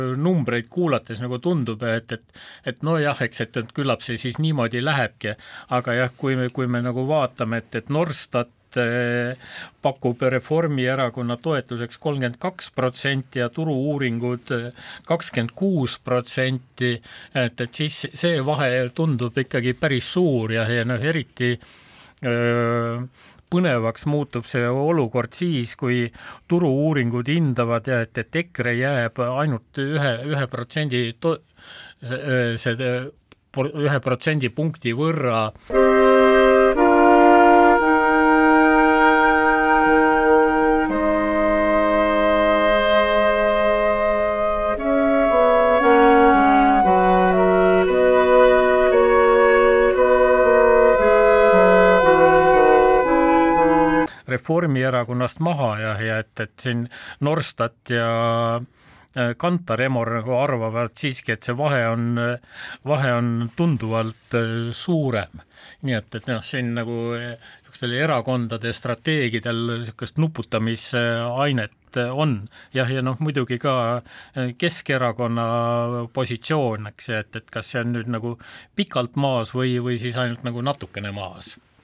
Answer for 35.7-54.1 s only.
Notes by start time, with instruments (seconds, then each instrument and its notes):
35.70 bassoon C4, clarinet G4, oboe C5, flute D#5
36.74 bassoon D4, clarinet F4, oboe A#4, flute F5
37.79 bassoon D#4, clarinet D#4, flute G5
39.85 bassoon D#3
40.88 bassoon G#3, oboe C5, flute D#5
42.70 clarinet G#4
44.76 bassoon C#4, oboe C#5, flute E5
45.29 bassoon B3
45.79 bassoon A#3, clarinet C#4, flute F#5
46.33 bassoon G#3
46.83 bassoon F#3, clarinet F#4, oboe B4
47.31 oboe A#4, flute E5
47.86 bassoon B3, oboe B4, flute D#5
48.90 bassoon A#3, oboe C#5, flute C#5
49.94 bassoon B3, oboe B4, flute D#5
50.43 bassoon A#3
50.97 bassoon G#3, clarinet G#4, flute E5
51.51 bassoon F#3
51.99 bassoon E3, clarinet F#4, flute F#5
52.52 bassoon D#3
53.03 bassoon C#3, clarinet E4, flute G#5
53.54 bassoon E3, clarinet D#4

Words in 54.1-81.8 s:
Reformierakonnast maha ja, ja et, et siin Norstat ja äh, Kantar Emor nagu arvavad siiski, et see vahe on, vahe on tunduvalt äh, suurem. nii et, et noh, siin nagu äh, niisugustel erakondade strateegidel niisugust nuputamisainet on jah, ja noh, muidugi ka Keskerakonna positsioon, eks, et, et kas see on nüüd nagu pikalt maas või, või siis ainult nagu natukene maas